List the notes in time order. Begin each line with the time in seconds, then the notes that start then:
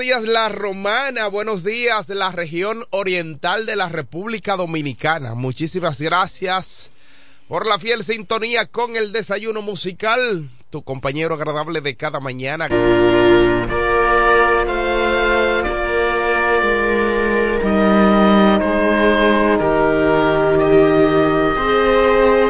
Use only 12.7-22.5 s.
12.70 A#2 D4 F4 A#4
13.67 A#3 F4 A#4 D5
14.66 A3 C5 F5
15.63 A#3 A#4 D5
16.61 G#3
17.61 G3 D#4 D#5
18.59 G#3 G#4 C5
19.59 D#3 G4 A#4
20.58 D#5
21.55 C4 G#4 C5